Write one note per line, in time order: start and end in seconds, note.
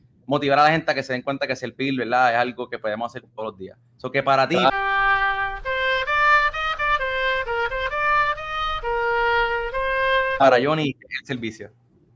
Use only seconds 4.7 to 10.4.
4.70 5.60 G4
5.64 6.06 C5
6.06 6.51 D5
6.52 6.75 D#5
6.78 6.99 D5
6.99 7.45 C5
7.46 7.69 A#4
7.70 7.90 C5
7.90 8.35 D5
8.36 8.81 D#5
8.82 9.72 A#4
9.72 10.40 C5